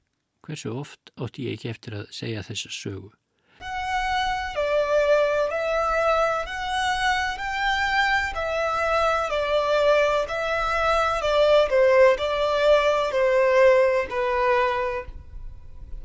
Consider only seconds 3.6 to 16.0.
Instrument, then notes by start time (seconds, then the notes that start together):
violin
3.60 F#5
4.55 D5
5.50 E5
6.45 F#5
7.37 G5
8.34 E5
9.30 D5
10.28 E5
11.21 D5
11.69 C5
12.18 D5
13.11 C5
14.09 B4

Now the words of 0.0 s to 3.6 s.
Hversu oft átti ég ekki eftir að segja þessa sögu.